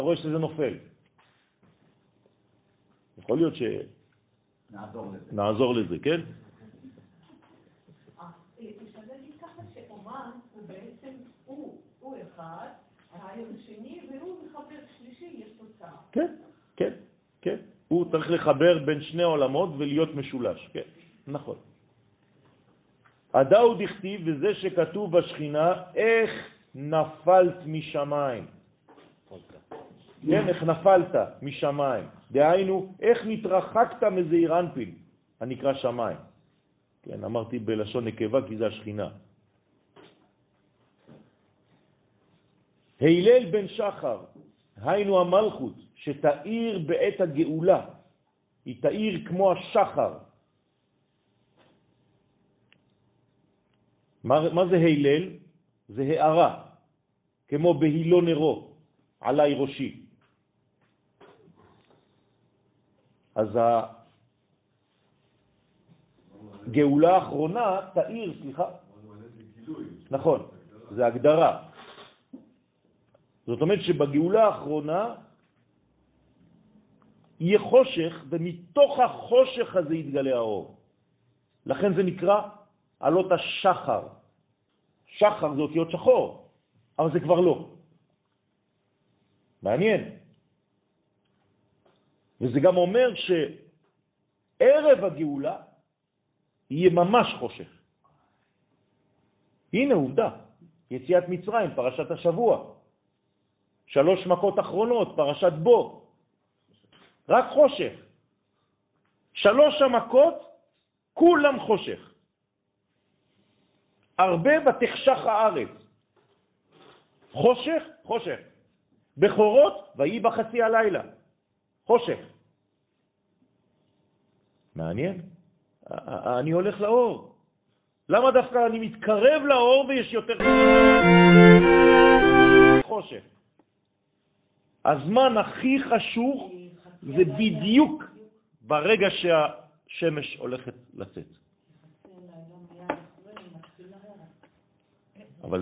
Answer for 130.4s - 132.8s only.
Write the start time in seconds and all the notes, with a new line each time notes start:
130.40 A3 C4 C5 F5
130.99 F3 F4 A#4
131.32 A4
131.60 C4 A#4 G5
132.19 C3 E4 G4